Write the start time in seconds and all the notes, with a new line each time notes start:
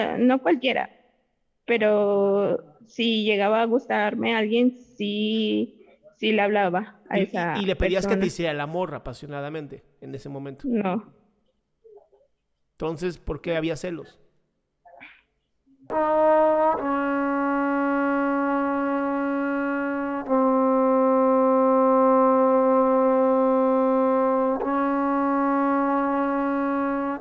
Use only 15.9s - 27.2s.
15.90 D#4
16.78 C#4
20.25 C4
24.61 C#4